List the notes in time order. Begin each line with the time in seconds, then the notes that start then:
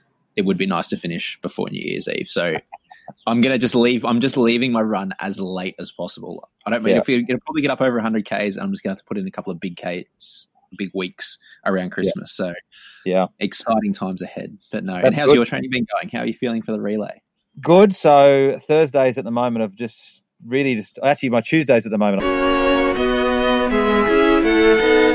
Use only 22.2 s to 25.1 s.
22.20 A#3 C#4 F#4 C#5
22.95 B3 D#5
23.69 G#3 G#4 E5
24.07 C#4 E4
24.42 A3 A4 F#5
24.78 B3 D#4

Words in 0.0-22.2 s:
it would be nice to finish before New Year's Eve. So I'm gonna just leave. I'm just leaving my run as late as possible. I don't mean Yeah. if we it'll probably get up over 100 k's. I'm just gonna have to put in a couple of big k's, big weeks around Christmas. So yeah, exciting times ahead. But no, and how's good. your training been going? How are you feeling for the relay? good. So Thursdays at the moment of just really just actually my Tuesdays at the moment.